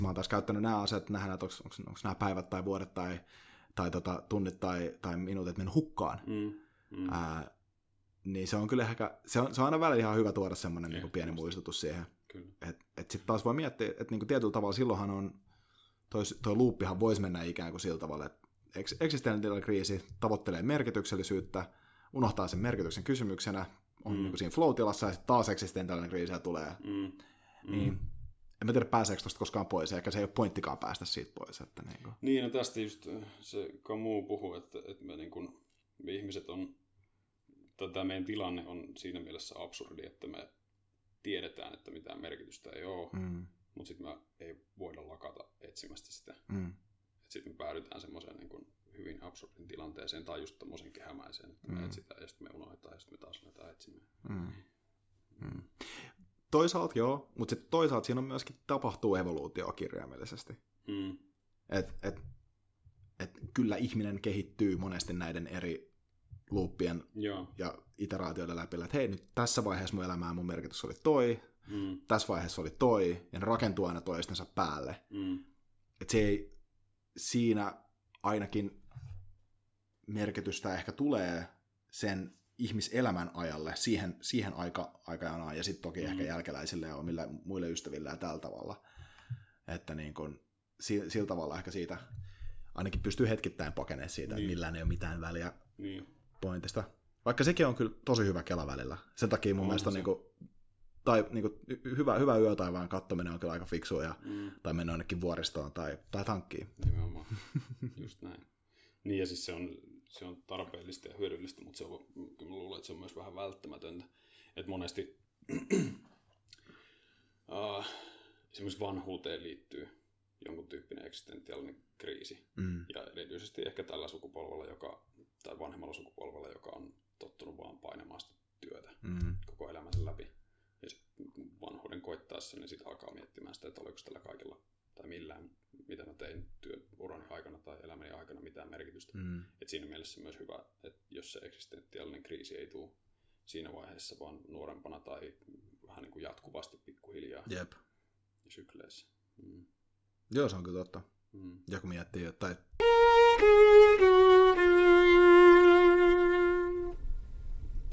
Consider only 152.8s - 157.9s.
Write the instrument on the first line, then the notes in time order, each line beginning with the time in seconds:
violin
152.80 A#4
153.40 G#4
153.99 F#4
154.55 F4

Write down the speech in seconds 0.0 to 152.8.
mä oon taas käyttänyt nämä asiat, nähdään, että onko nämä päivät tai vuodet tai, tai tota, tunnit tai, tai minuutit mennyt hukkaan. Mm. Mm. Ää, niin se on kyllä ehkä, se on, se on aina välillä ihan hyvä tuoda semmoinen niin pieni muistutus siihen. Että et sitten taas voi miettiä, että niinku tietyllä tavalla silloinhan on, toi, toi luuppihan voisi mennä ikään kuin sillä tavalla, että eksistentiaalinen kriisi tavoittelee merkityksellisyyttä, unohtaa sen merkityksen kysymyksenä, on mm. niin siinä flow-tilassa ja sitten taas eksistentiaalinen kriisi tulee. Mm. Mm. Niin, en mä tiedä pääseekö tuosta koskaan pois, eikä se ei ole pointtikaan päästä siitä pois. Että niin, kuin. niin no tästä just se Camus puhuu, että, että me, niin kuin, me ihmiset on, tämä meidän tilanne on siinä mielessä absurdi, että me tiedetään, että mitään merkitystä ei ole, mm. mutta sitten me ei voida lakata etsimästä sitä. Mm. Sitten me päädytään semmoiseen niin kuin hyvin absurdin tilanteeseen tai just tämmöiseen kehämäiseen, että me mm. etsitään ja sitten me unohdetaan ja sitten me taas aletaan etsimään. Mm. Mm. Toisaalta joo, mutta sitten toisaalta siinä on myöskin tapahtuu evoluutio kirjaimellisesti. Mm. Et, et, et kyllä ihminen kehittyy monesti näiden eri luuppien Joo. ja iteraatioiden läpi, että hei, nyt tässä vaiheessa mun elämää mun merkitys oli toi, mm. tässä vaiheessa oli toi, ja ne rakentuu aina toistensa päälle. Mm. Et se ei siinä ainakin merkitystä ehkä tulee sen ihmiselämän ajalle, siihen, siihen aika, aikanaan, ja sitten toki mm. ehkä jälkeläisille ja omille muille ystäville ja tällä tavalla. Että niin kun, sillä tavalla ehkä siitä ainakin pystyy hetkittäin pakenemaan siitä, niin. että millään ei ole mitään väliä niin. Pointista. Vaikka sekin on kyllä tosi hyvä kela välillä. Sen takia mun on mielestä on niin kuin, tai niin kuin, hyvä, hyvä yötaivaan kattominen on kyllä aika fiksua, ja, mm. tai mennä ainakin vuoristoon tai, tai tankkiin. Nimenomaan, just näin. Niin ja siis se on, se on tarpeellista ja hyödyllistä, mutta se on, kyllä luulen, että se on myös vähän välttämätöntä. Että monesti uh, esimerkiksi vanhuuteen liittyy jonkun tyyppinen eksistentiaalinen kriisi. Mm. Ja erityisesti ehkä tällä sukupolvella, joka, tai vanhemmalla sukupolvella, joka on tottunut vaan painamaan sitä työtä mm. koko elämänsä läpi. Ja sitten vanhuuden koittaessa, niin sitten alkaa miettimään sitä, että oliko tällä kaikella tai millään, mitä mä tein työurani aikana tai elämäni aikana mitään merkitystä. Mm. Et siinä mielessä myös hyvä, että jos se eksistentiaalinen kriisi ei tule siinä vaiheessa, vaan nuorempana tai vähän niin kuin jatkuvasti pikkuhiljaa Jep. sykleissä. Mm. Joo, se on kyllä totta. Mm. Ja kun miettii, tai